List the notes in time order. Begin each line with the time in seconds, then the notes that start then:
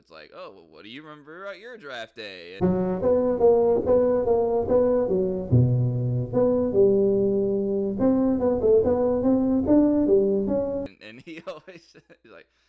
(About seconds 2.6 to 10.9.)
2.60 F#3
3.02 B3
3.39 A#3
3.85 B3
4.25 A#3
4.68 B3
5.08 F#3
5.50 B2
6.33 B3
6.72 G3
7.99 C4
8.39 B3
8.61 A3
8.84 B3
9.22 C4
9.66 D4
10.06 G3
10.47 C#4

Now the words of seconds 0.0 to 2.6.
It's like oh well, what do you remember about your draft day?